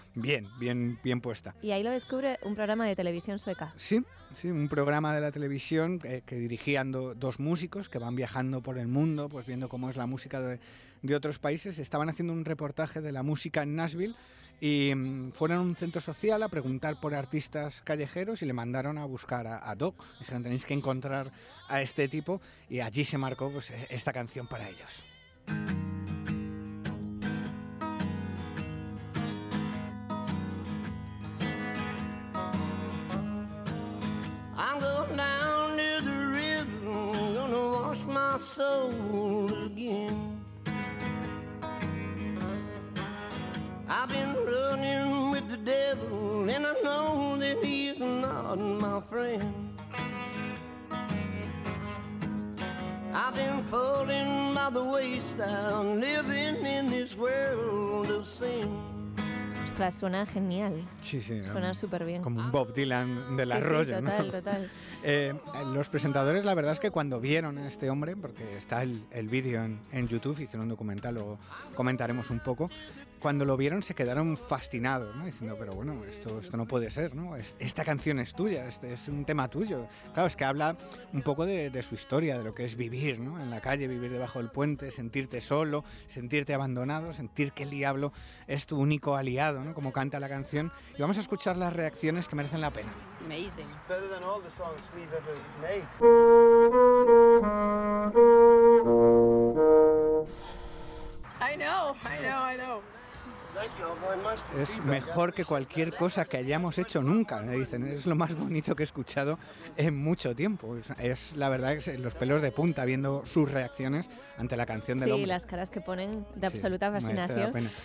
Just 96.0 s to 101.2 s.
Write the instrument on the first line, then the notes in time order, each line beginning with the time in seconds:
bassoon
96.00 A#3
96.70 B3
97.05 A#3
97.40 G#3
98.13 A#3
98.82 A#2
99.53 D#3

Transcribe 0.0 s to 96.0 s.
bien, bien, bien puesta. Y ahí lo descubre un programa de televisión sueca. Sí, sí, un programa de la televisión que, que dirigían do- dos músicos que van viajando por el mundo, pues viendo cómo es la música de, de otros países. Estaban haciendo un reportaje de la música en Nashville y mm, fueron a un centro social a preguntar por artistas callejeros y le mandaron a buscar a, a Doc. Dijeron, tenéis que encontrar a este tipo y allí se marcó pues, e- esta canción para ellos. Soul again. I've been running with the devil, and I know that he's not my friend. I've been falling by the wayside, living in this world of sin. Ostras, suena genial. Sí, sí. Suena um, súper bien. Como un Bob Dylan del Sí, sí, arroyo, ¿no? total, total. Eh, los presentadores, la verdad es que cuando vieron a este hombre, porque está el, el vídeo en, YouTube, hicieron un documental, luego comentaremos un poco, cuando lo vieron se quedaron fascinados, ¿no? diciendo, pero bueno, esto, esto no puede ser, ¿no? Es- Esta canción es tuya, este es un tema tuyo. Claro, es que habla un poco de, de su historia, de lo que es vivir, ¿no? En la calle, vivir debajo del puente, sentirte solo, sentirte abandonado, sentir que el diablo es tu único aliado, ¿no? Como canta la canción. Y vamos a escuchar las reacciones que merecen la pena. Amazing. Better than all the songs we've ever made.